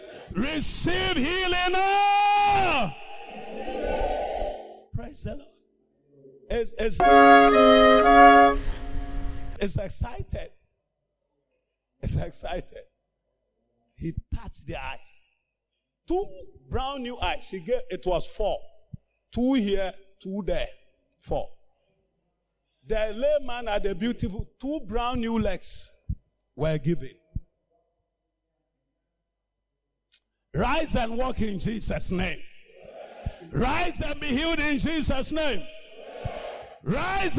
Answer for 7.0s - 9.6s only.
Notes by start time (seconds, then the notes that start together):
7.00 C#4 G#4 C#5 F5
7.51 C4 D#5
8.01 C#4 C#5 F5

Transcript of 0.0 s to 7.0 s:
Receive healing. Praise the Lord. It's, it's,